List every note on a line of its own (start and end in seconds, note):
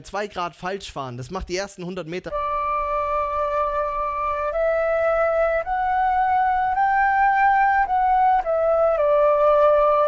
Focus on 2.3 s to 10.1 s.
2.30 4.52 D5
4.52 5.63 E5
5.63 6.74 F#5
6.74 7.86 G5
7.86 8.42 F#5
8.44 8.97 E5
8.97 10.07 D5